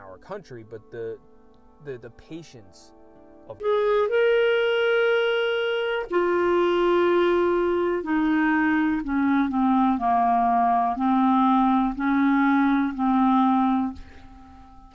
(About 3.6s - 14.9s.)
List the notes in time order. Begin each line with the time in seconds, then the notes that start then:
3.60 G#4
4.09 A#4
6.10 F4
8.03 D#4
9.03 C#4
9.48 C4
9.98 A#3
10.95 C4
11.95 C#4
12.94 C4